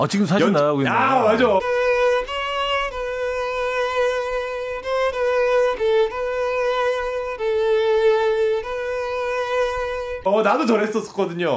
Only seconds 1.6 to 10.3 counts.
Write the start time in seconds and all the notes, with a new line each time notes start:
1.60 B4
2.27 C#5
2.91 B4
4.82 C5
5.12 B4
5.78 A4
6.10 B4
7.37 A4
8.63 B4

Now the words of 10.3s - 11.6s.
나도 저랬었거든요.